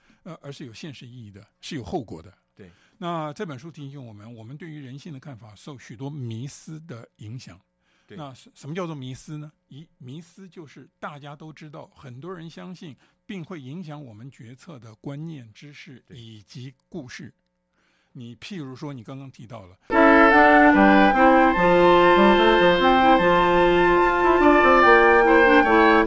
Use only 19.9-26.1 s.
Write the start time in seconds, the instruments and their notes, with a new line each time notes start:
19.90 bassoon C#4, clarinet E4, oboe A4, flute E5
20.31 clarinet D4, bassoon D4, flute F#5
20.73 bassoon G3, oboe B4, flute G5
21.12 bassoon C4, clarinet E4, oboe C5
21.53 bassoon F3, clarinet F4, flute A5
22.15 bassoon G3
22.37 bassoon A3
22.59 bassoon F3
22.79 bassoon C4, flute G5
23.00 clarinet E4
23.18 bassoon F3, clarinet F4, flute A5
24.03 bassoon F4
24.23 bassoon E4
24.39 bassoon D4, oboe D5
24.63 bassoon C4
24.81 bassoon A#3, flute G5
25.22 clarinet E4, oboe C5
25.44 clarinet D4
25.63 bassoon A3, clarinet E4, oboe C#5